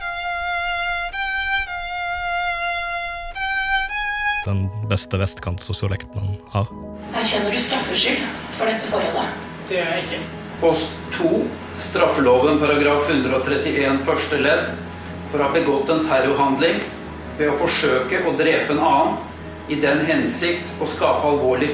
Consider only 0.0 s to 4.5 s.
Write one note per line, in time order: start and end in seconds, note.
0.00 1.11 F5
1.12 1.67 G5
1.67 3.33 F5
3.34 3.89 G5
3.89 4.44 G#5